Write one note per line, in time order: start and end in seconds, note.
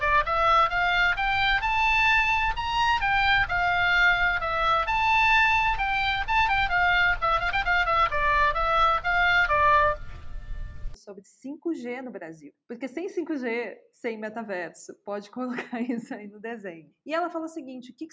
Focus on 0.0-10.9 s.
0.00 0.23 D5
0.25 0.69 E5
0.69 1.16 F5
1.16 1.61 G5
1.61 2.53 A5
2.56 3.00 A#5
3.00 3.47 G5
3.48 4.40 F5
4.40 4.86 E5
4.86 5.78 A5
5.78 6.24 G5
6.27 6.48 A5
6.48 6.69 G5
6.69 7.15 F5
7.21 7.40 E5
7.40 7.51 F5
7.52 7.64 G5
7.64 7.85 F5
7.85 8.09 E5
8.10 8.54 D5
8.54 9.00 E5
9.03 9.48 F5
9.48 9.94 D5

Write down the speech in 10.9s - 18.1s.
sobre 5G no Brasil. Porque sem 5G, sem metaverso, pode colocar isso aí no desenho. E ela fala o seguinte: o que, que